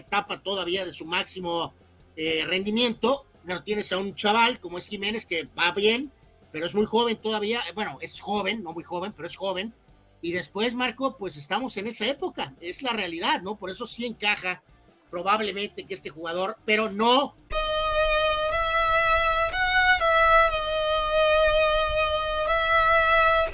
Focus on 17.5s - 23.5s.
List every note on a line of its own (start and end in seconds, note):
17.51 18.51 D#5
18.51 19.51 E5
19.52 20.00 F#5
20.00 20.50 E5
20.50 22.47 D#5
22.47 23.47 E5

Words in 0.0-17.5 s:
etapa todavía de su máximo eh, rendimiento, pero tienes a un chaval como es Jiménez que va bien, pero es muy joven todavía. Bueno, es joven, no muy joven, pero es joven y después, Marco, pues estamos en esa época, es la realidad, ¿no? Por eso sí encaja probablemente que este jugador, pero no